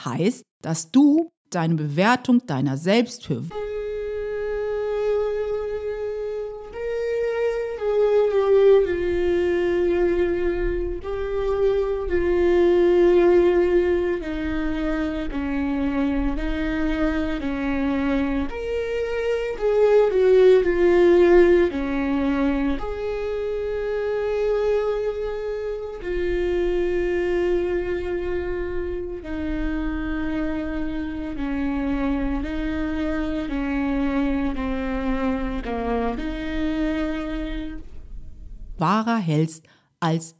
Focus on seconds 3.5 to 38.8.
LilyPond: \new Staff \with { instrumentName = "viola" } { \time 4/4 \tempo 4 = 56 gis'2. ais'4 | gis'8 g'8 f'2 g'4 | f'2 dis'4 cis'4 | dis'4 cis'4 ais'4 gis'8 fis'8 |
f'4 cis'4 gis'2~ | gis'4 f'2. | dis'2 cis'4 dis'4 | cis'4 c'4 ais8 dis'4. | }